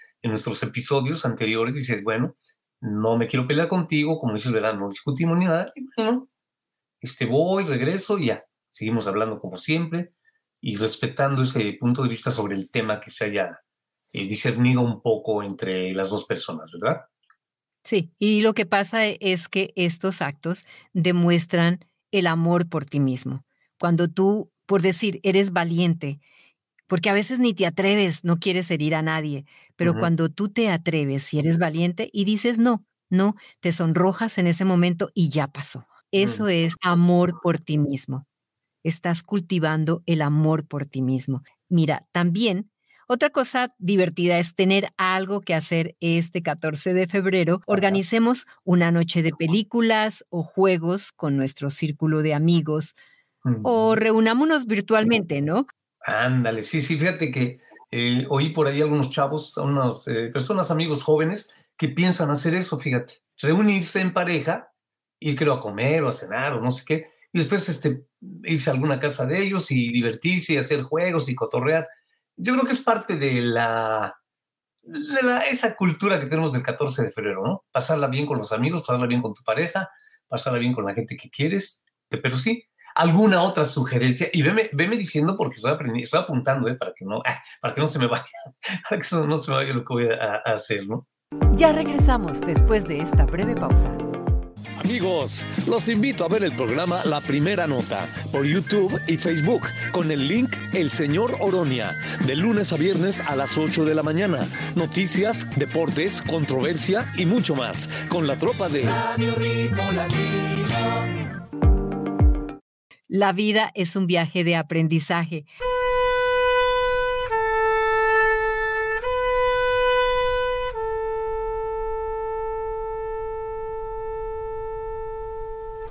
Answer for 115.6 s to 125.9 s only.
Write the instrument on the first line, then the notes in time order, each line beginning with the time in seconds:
oboe
115.60 B4
117.29 A4
119.02 B4
120.73 A4